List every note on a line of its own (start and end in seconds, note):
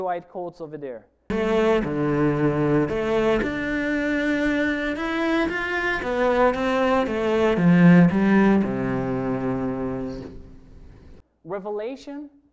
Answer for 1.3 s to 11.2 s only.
1.30 1.82 A3
1.84 2.88 D3
2.88 3.41 A3
3.42 4.96 D4
4.96 5.48 E4
5.49 6.01 F4
6.02 6.54 B3
6.54 7.06 C4
7.06 7.57 A3
7.57 8.09 F3
8.10 8.63 G3
8.64 10.20 C3